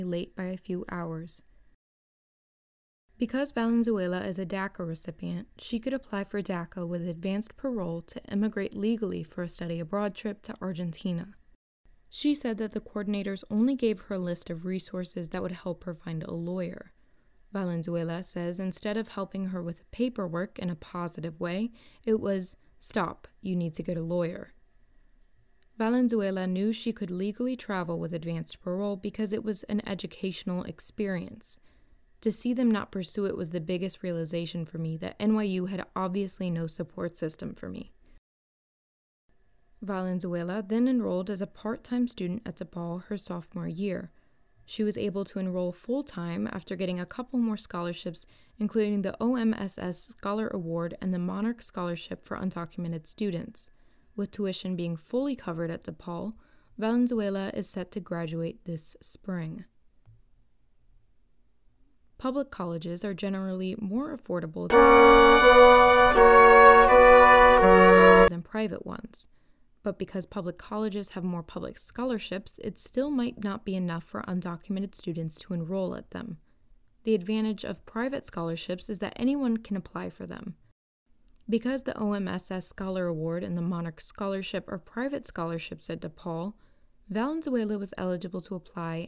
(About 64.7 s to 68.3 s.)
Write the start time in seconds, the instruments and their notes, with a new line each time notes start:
64.70 bassoon A#3, trombone C#4, viola D5, oboe F#5
65.40 bassoon B3, trombone B3
66.14 bassoon A#3, trombone F#4, oboe C#5, viola C#5
66.87 bassoon B3, viola B4, oboe D5
67.57 bassoon F#3, viola A#4, oboe C#5
67.95 trombone E4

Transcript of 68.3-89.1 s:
than private ones, but because public colleges have more public scholarships, it still might not be enough for undocumented students to enroll at them. The advantage of private scholarships is that anyone can apply for them. Because the OMSS Scholar Award and the Monarch Scholarship are private scholarships at DePaul, Valenzuela was eligible to apply